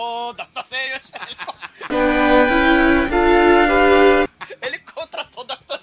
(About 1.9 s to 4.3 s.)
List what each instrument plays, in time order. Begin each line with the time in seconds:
1.90 cello B3, viola D4, oboe B4, violin G5
2.48 cello C#4, viola E4
3.08 cello D4, viola F4, oboe A4, violin F5
3.67 viola G4, oboe B4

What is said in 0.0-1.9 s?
Ele, con-